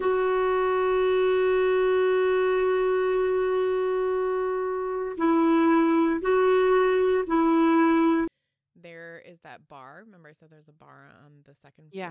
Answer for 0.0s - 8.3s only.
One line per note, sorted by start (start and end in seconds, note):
0.00 5.16 F#4
5.17 6.20 E4
6.21 7.24 F#4
7.26 8.28 E4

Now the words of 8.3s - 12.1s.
There is that bar. Remember, I said there's a bar on the second Yeah.